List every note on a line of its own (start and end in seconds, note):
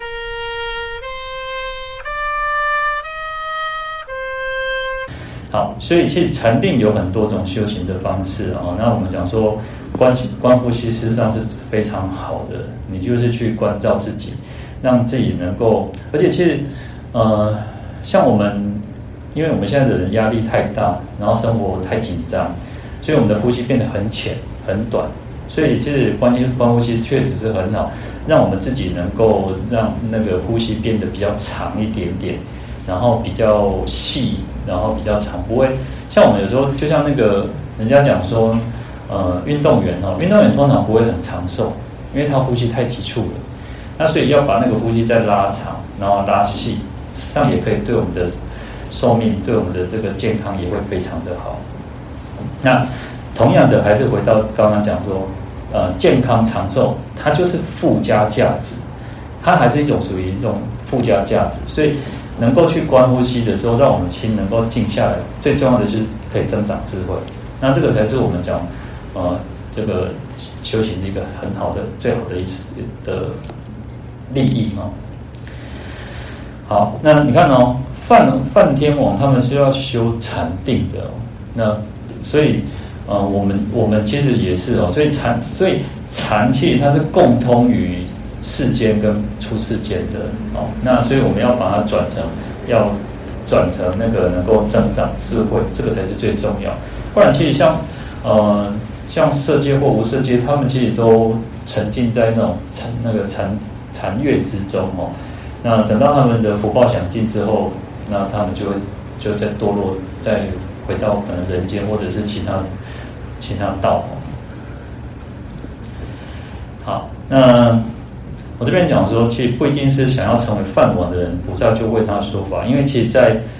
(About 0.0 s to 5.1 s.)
0.00 1.01 A#4
1.01 2.03 C5
2.03 3.03 D5
3.03 4.04 D#5
4.07 5.08 C5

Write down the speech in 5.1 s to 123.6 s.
好，所以其实禅定有很多种修行的方式啊。那我们讲说观观呼吸，事实上是非常好的，你就是去关照自己。让自己能够，而且其实，呃，像我们，因为我们现在的人压力太大，然后生活太紧张，所以我们的呼吸变得很浅、很短。所以其实观音观呼吸确实是很好，让我们自己能够让那个呼吸变得比较长一点点，然后比较细，然后比较长，不会像我们有时候就像那个人家讲说，呃，运动员哦，运动员通常不会很长寿，因为他呼吸太急促了。那所以要把那个呼吸再拉长，然后拉细，这样也可以对我们的寿命，对我们的这个健康也会非常的好。那同样的，还是回到刚刚讲说，呃，健康长寿，它就是附加价值，它还是一种属于一种附加价值。所以能够去观呼吸的时候，让我们心能够静下来，最重要的就是可以增长智慧。那这个才是我们讲，呃，这个修行的一个很好的、最好的意思的。利益哦，好，那你看哦，梵梵天王他们是要修禅定的，那所以呃，我们我们其实也是哦，所以禅所以禅气它是共通于世间跟出世间的哦，那所以我们要把它转成要转成那个能够增长智慧，这个才是最重要。不然其实像呃像色界或无色界，他们其实都沉浸在那种禅那个禅。禅悦之中哦，那等到他们的福报享尽之后，那他们就会就再堕落，再回到可能人间或者是其他其他道。好，那我这边讲说，其实不一定是想要成为梵王的人，菩萨就为他说法，因为其实在，